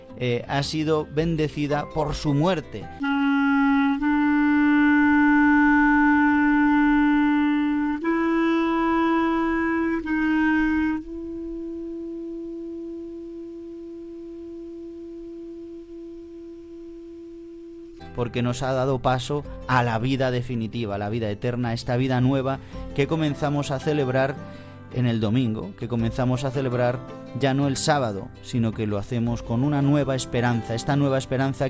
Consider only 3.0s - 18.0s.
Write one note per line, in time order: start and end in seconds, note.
3.00 3.99 C#4
3.99 7.99 D4
8.01 10.01 E4
10.03 10.98 D#4
10.98 17.98 E4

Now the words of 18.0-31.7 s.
porque nos ha dado paso a la vida definitiva, la vida eterna, esta vida nueva que comenzamos a celebrar en el domingo, que comenzamos a celebrar ya no el sábado, sino que lo hacemos con una nueva esperanza, esta nueva esperanza